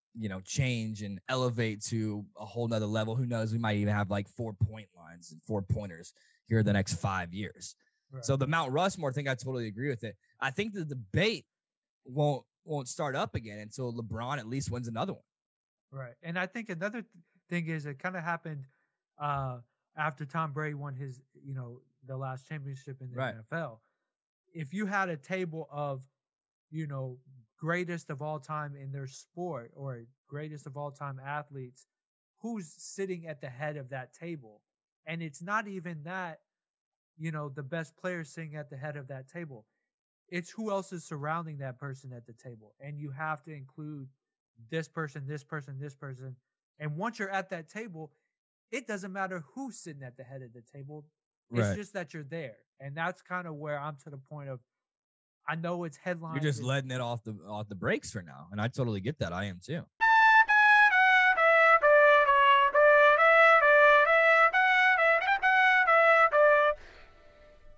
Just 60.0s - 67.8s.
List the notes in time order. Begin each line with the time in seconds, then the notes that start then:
60.00 A5
60.47 G#5
60.90 F#5
61.36 E5
61.82 D5
62.25 C#5
62.73 D5
63.17 E5
63.61 D5
64.05 E5
64.52 F#5
64.97 E5
65.20 F#5
65.26 G5
65.42 F#5
65.86 E5
66.31 D5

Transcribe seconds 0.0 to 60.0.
you know change and elevate to a whole nother level. Who knows? We might even have like four point lines and four pointers here in the next five years. Right. So the Mount Rushmore thing, I totally agree with it. I think the debate won't won't start up again until LeBron at least wins another one. Right. And I think another th- thing is it kind of happened uh, after Tom Brady won his, you know, the last championship in the Right. NFL. If you had a table of, you know, greatest of all time in their sport or greatest of all time athletes, who's sitting at the head of that table? And it's not even that, you know, the best player sitting at the head of that table. It's who else is surrounding that person at the table. And you have to include this person, this person, this person. And once you're at that table, it doesn't matter who's sitting at the head of the table. It's Right. just that you're there. And that's kind of where I'm to the point of I know it's headlines. You're just and- letting it off the off the brakes for now, and I totally get that. I am too.